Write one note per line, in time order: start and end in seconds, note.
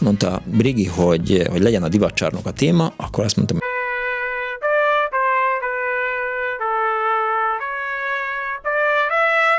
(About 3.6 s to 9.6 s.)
3.60 4.60 B4
4.61 5.11 D5
5.12 5.61 C5
5.61 6.59 B4
6.59 7.59 A4
7.59 8.59 C#5
8.64 9.10 D5
9.10 9.59 E5